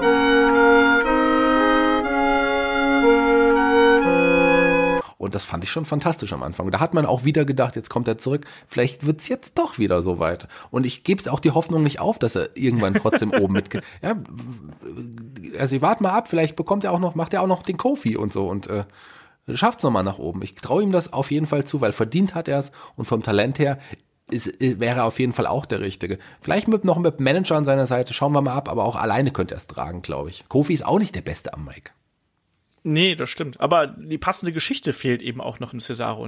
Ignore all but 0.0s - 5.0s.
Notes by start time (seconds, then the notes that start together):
0.00 A#3 C#4 A#4 F#5
0.54 F5
1.02 C4 D#4 D#5
1.55 G#4
2.02 C#4 F5
3.01 A#3 A#4
3.55 F#5
4.00 F3 B4 G#5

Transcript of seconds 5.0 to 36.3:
und das fand ich schon fantastisch am Anfang. Da hat man auch wieder gedacht, jetzt kommt er zurück, vielleicht wird's jetzt doch wieder so weit. Und ich gebe auch die Hoffnung nicht auf, dass er irgendwann trotzdem oben mit. Ja, also ich warte mal ab, vielleicht bekommt er auch noch, macht er auch noch den Kofi und so und äh, schafft's nochmal nach oben. Ich traue ihm das auf jeden Fall zu, weil verdient hat er es und vom Talent her ist, äh, wäre auf jeden Fall auch der Richtige. Vielleicht mit, noch mit Manager an seiner Seite, schauen wir mal ab, aber auch alleine könnte er es tragen, glaube ich. Kofi ist auch nicht der Beste am Mike. Nee, das stimmt. Aber die passende Geschichte fehlt eben auch noch im Cesaro.